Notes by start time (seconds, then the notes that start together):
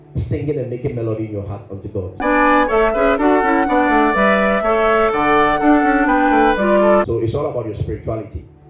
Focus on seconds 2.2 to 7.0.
2.20 B3 D4 D5 G#5
2.66 A3 A4 C#5 E5
2.93 C#4 G#4 B4
3.17 D4 F#4 A4 F#5
3.42 C#4 E4
3.65 B3 D4 D5
3.89 A3
4.13 G3 B4 E5
4.62 A3 A4 C#5
5.12 D3 D5 F#5
5.59 D4 A4
5.83 C#4
6.06 B3 B4 G5
6.30 A3
6.56 G3 F4 D5
6.81 A4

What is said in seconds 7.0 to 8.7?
So it's all about your spirituality.